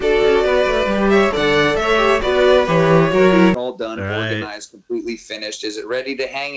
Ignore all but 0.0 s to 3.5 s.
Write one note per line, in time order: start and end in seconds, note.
0.00 0.21 D4
0.00 0.89 F#4
0.00 0.44 A4
0.00 1.09 D5
0.23 0.44 C#4
0.44 0.66 B3
0.44 1.11 B4
0.66 0.86 A3
0.86 1.30 G3
0.86 1.31 G4
1.09 1.33 C#5
1.09 1.31 E5
1.31 1.75 D3
1.31 1.97 A4
1.31 1.77 D5
1.31 1.75 F#5
1.75 2.19 A3
1.75 2.20 E5
1.81 2.21 C#5
1.97 2.19 G4
2.21 2.67 B3
2.21 2.66 F#4
2.21 3.10 B4
2.21 2.65 D5
2.67 3.12 E3
2.67 3.10 G4
2.67 3.54 C#5
3.10 3.54 F#3
3.10 3.32 F#4
3.10 3.54 A#4
3.32 3.54 E4